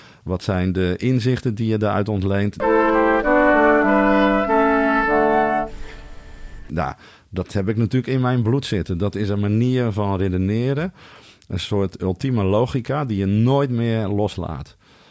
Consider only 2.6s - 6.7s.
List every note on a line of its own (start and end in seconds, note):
2.60 3.23 A3
2.60 3.22 E4
2.60 2.92 A4
2.60 3.21 C5
2.93 3.23 G4
3.22 3.53 B3
3.22 4.44 D4
3.22 3.84 F#4
3.22 3.82 D5
3.53 3.83 A3
3.82 4.44 G3
3.82 4.47 B4
3.82 5.04 E5
4.44 5.05 A3
4.44 5.05 C#4
4.44 5.70 A4
5.05 5.66 D3
5.05 5.68 A3
5.05 5.69 F#5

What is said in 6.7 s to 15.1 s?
Nou, dat heb ik natuurlijk in mijn bloed zitten. Dat is een manier van redeneren. Een soort ultieme logica die je nooit meer loslaat.